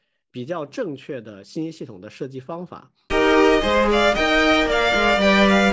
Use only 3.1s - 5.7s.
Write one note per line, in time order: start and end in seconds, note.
3.10 3.61 D#4
3.10 3.60 G4
3.10 3.60 A#4
3.10 3.87 D#5
3.60 4.15 G#3
3.60 4.13 G#4
3.60 3.88 C5
3.90 4.14 D5
3.90 4.15 F5
4.14 4.65 D#4
4.14 5.20 A#4
4.14 4.66 D#5
4.14 4.67 G5
4.65 4.91 A#3
4.65 5.72 D5
4.71 5.21 F5
4.94 5.17 G#3
5.17 5.69 G3
5.17 5.72 B4
5.17 5.47 G5
5.49 5.72 F5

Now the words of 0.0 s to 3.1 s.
比较正确的信息系统的设计方法，